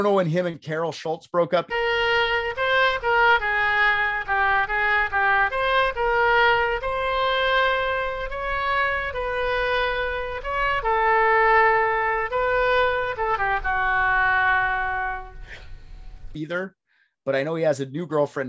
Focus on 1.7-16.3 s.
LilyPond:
\new Staff \with { instrumentName = "oboe" } { \time 4/4 \tempo 4 = 141 ais'2 c''4 ais'4 | gis'2 g'4 gis'4 | g'4 c''4 ais'2 | c''2.~ c''8 cis''8~ |
cis''4. b'2~ b'8~ | b'8 cis''4 a'2~ a'8~ | a'4 b'2 a'8 g'8 | fis'1 | }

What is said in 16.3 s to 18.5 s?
either, but I know he has a new girlfriend